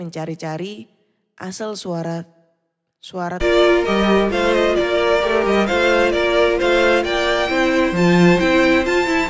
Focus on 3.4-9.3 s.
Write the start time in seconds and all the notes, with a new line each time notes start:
3.40 A#3 F4 A#4 D5
3.84 G3 G4 D#5
4.29 A3 F4 C5 F5
4.53 D#5
4.75 A#3 A#4 D5
5.21 A3 G4
5.45 G3 D#5
5.66 A3 F4 C5 F5
6.11 A#3 A#4 D5
6.58 A3 C5 F5
7.03 A#3 D5 G5
7.48 C4 E4 C5
7.92 F3 F4 A5
8.38 C4 E4 G5
8.84 F4 A5
9.06 E4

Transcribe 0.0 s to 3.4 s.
mencari-cari asal suara suara